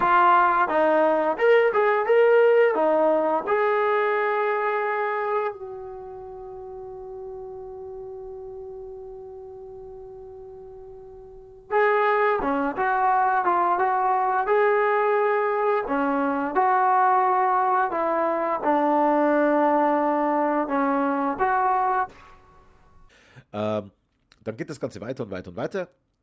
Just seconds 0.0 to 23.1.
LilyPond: \new Staff \with { instrumentName = "trombone" } { \time 4/4 \tempo 4 = 87 f'4 dis'4 ais'8 gis'8 ais'4 | dis'4 gis'2. | fis'1~ | fis'1~ |
fis'4 gis'4 cis'8 fis'4 f'8 | fis'4 gis'2 cis'4 | fis'2 e'4 d'4~ | d'2 cis'4 fis'4 | }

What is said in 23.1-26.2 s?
Ähm, dann geht das Ganze weiter und weiter und weiter